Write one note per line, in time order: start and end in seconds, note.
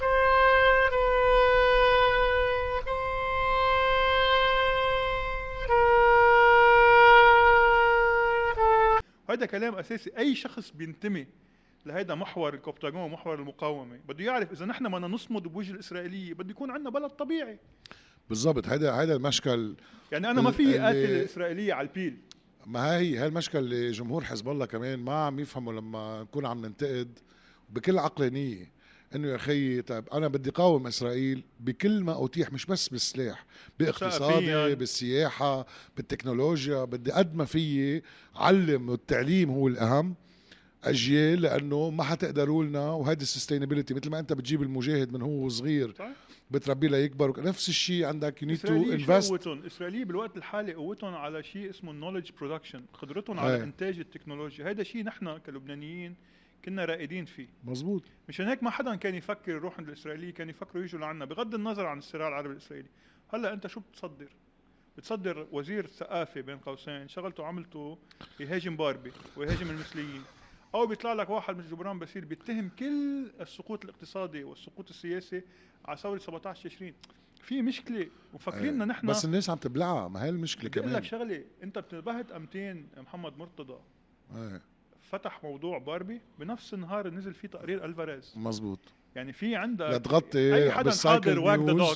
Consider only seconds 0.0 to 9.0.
0.00 0.90 C5
0.90 2.81 B4
2.86 5.68 C5
5.68 8.54 A#4
8.56 9.00 A4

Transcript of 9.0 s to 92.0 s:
وهذا كلام أساسي. أي شخص بينتمي لهيدا محور الكوبتاجون ومحور المقاومة بده يعرف إذا نحن بدنا نصمد بوجه الإسرائيلية بده يكون عندنا بلد طبيعي. بالضبط. هذا هذا المشكل يعني أنا ما في قاتل الإسرائيلية على البيل. ما هي هي المشكلة اللي جمهور حزب الله كمان ما عم يفهموا لما نكون عم ننتقد بكل عقلانية. إنه يا خيي طيب أنا بدي قاوم إسرائيل بكل ما أتيح مش بس بالسلاح باقتصادي ثقافياً. بالسياحة بالتكنولوجيا بدي قد ما فيي علم والتعليم هو الأهم أجيال لأنه ما حتقدروا لنا وهيدي ال sustainability مثل ما أنت بتجيب المجاهد من هو صغير صح؟ بتربيه ليكبر نفس الشيء عندك you need to invest قوتهم؟ الاسرائيليه بالوقت الحالي قوتهم على شيء اسمه ال knowledge production قدرتهم على أي. إنتاج التكنولوجيا هذا شيء نحن كلبنانيين كنا رائدين فيه. مزبوط مشان هيك ما حدا كان يفكر يروح عند الإسرائيلية كان يفكروا يجوا لعنا بغض النظر عن الصراع العربي الإسرائيلي. هلأ أنت شو بتصدر؟ بتصدر وزير ثقافة بين قوسين شغلته عملته يهاجم باربي ويهاجم المثليين. أو بيطلع لك واحد مثل جبران باسيل بيتهم كل السقوط الاقتصادي والسقوط السياسي على ثورة 17 تشرين في مشكلة وفاكريننا نحن بس الناس عم تبلعها ما هي المشكلة كمان لك شغلة أنت بتنبهت أمتين محمد مرتضى. إيه فتح موضوع باربي بنفس النهار نزل فيه تقرير ألفاريز. مزبوط يعني في عندك لتغطي أي حدا بالسايكل قادر واك ذا نيوز.